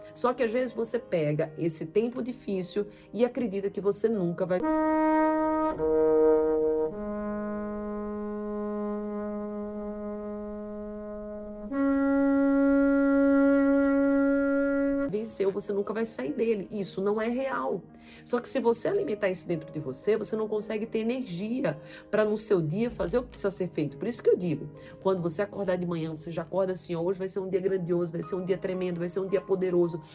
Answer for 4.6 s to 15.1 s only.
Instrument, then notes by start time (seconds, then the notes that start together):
bassoon
4.60 D#4
5.76 D#3
6.89 G#3
11.69 C#4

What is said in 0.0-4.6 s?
Só que às vezes você pega esse tempo difícil e acredita que você nunca vai